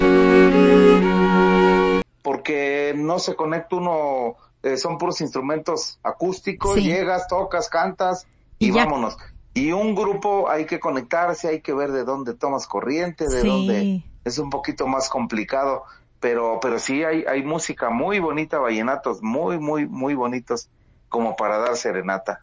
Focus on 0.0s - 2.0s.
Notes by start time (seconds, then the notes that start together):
0.00 F#3 A#3 C#4 F#4
0.50 B3 G#4
1.00 C#4 F#4 A#4